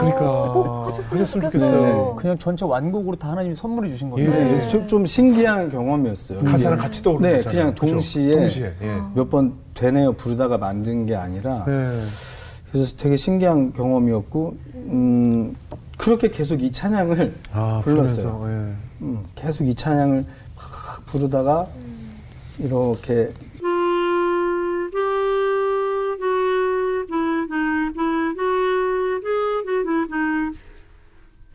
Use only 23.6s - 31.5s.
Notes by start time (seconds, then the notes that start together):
23.60 F4
24.92 G4
26.18 F#4
27.08 E4
27.47 D#4
27.95 E4
28.34 F#4
29.21 G#4
29.64 F#4
29.84 E4
30.08 D#4